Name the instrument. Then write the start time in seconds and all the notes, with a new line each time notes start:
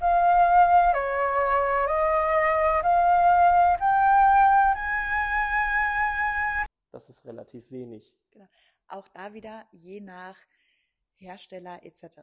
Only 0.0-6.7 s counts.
flute
0.00 F5
0.93 C#5
1.87 D#5
2.82 F5
3.80 G5
4.74 G#5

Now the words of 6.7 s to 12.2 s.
Das ist relativ wenig. Genau. Auch da wieder je nach Hersteller etc.